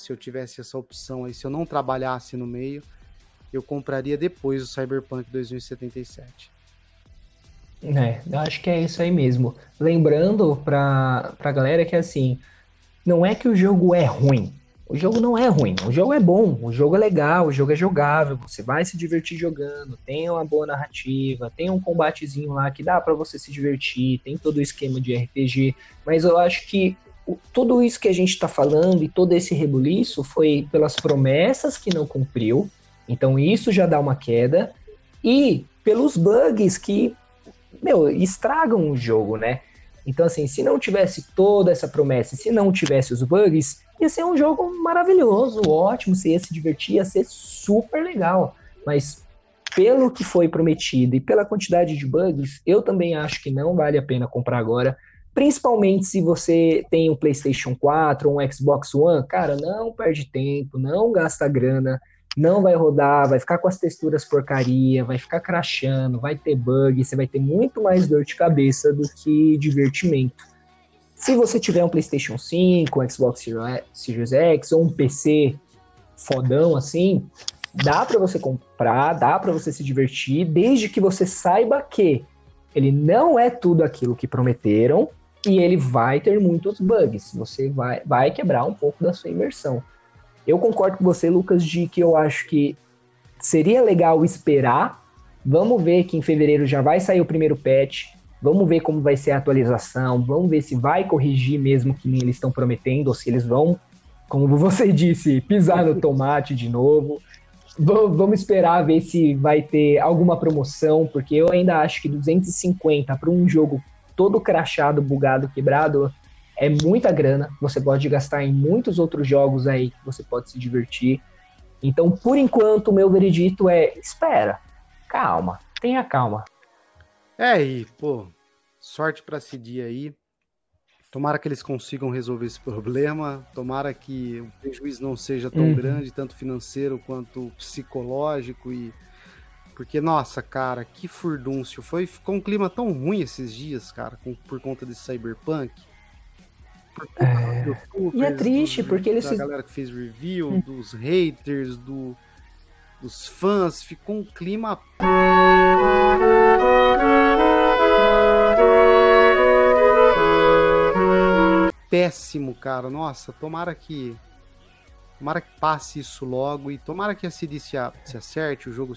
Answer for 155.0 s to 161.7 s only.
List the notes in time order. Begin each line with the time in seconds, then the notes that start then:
155.00 F#3 F#4 C#5 A5
155.77 G#3 B4 G#5
156.18 A3 A4 F#5
156.58 B3 D#5
156.95 C#4 A4 C#5
157.36 D#4 B4
157.77 E4 G#4 E5
157.97 G#3
158.56 A#3 F#4 C#5
159.34 B3 D#5
159.75 G#4 B4
159.93 A4
160.12 E3 G#4 C#5
160.93 F#3 F#4 A#4
161.32 E4